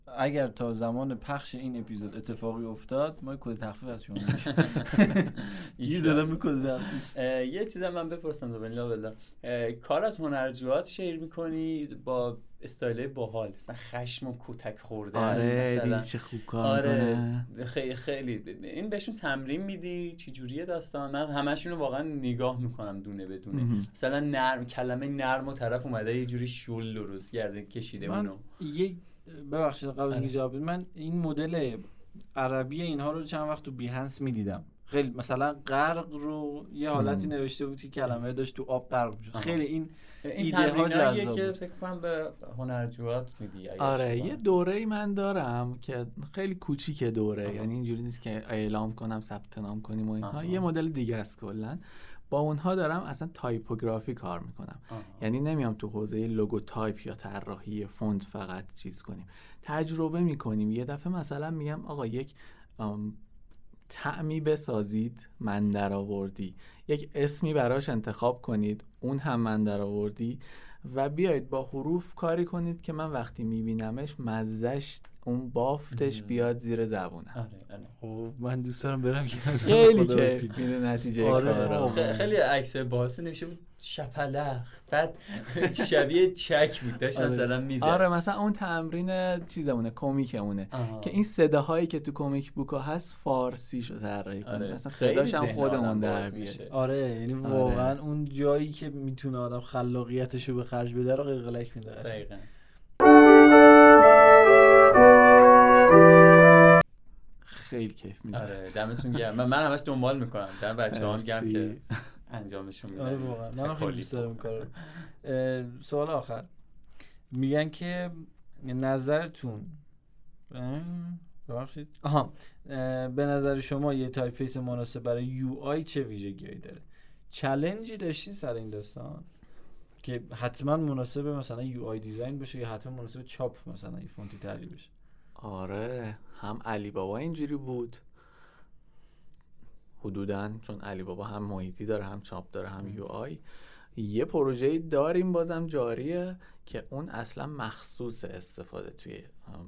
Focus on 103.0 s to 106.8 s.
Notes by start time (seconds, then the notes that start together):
103.00 D4 F#4 A4 F#5
103.25 G4
103.51 A4 D5
103.97 A3 E5
104.44 G4 C#5
104.93 B3 F#4 B4 D5
105.42 C#5
105.88 E3 G4 D5
106.40 E4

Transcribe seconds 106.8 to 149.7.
خیلی کیف میده آره دمتون گرم. من, من همش دنبال می‌کنم. دم بچه هم گرم. که انجامشون میدن. آره واقعا. من خیلی دوست دارم. کارو. سوال آخر. میگن که نظرتون ببخشید. آها. اه، به نظر شما یه typeface مناسب برای UI چه ویژگیهایی داره؟ challenge ی داشتین سر این داستان؟ که حتما مناسب مثلا UI design باشه یا حتما مناسب چاپ مثلا یه فونتی تری بشه آره هم علی بابا اینجوری بود. حدودا چون علی بابا هم محیطی داره هم چاپ داره هم UI. یه پروژه داریم بازم جاریه که اون اصلا مخصوص استفاده توی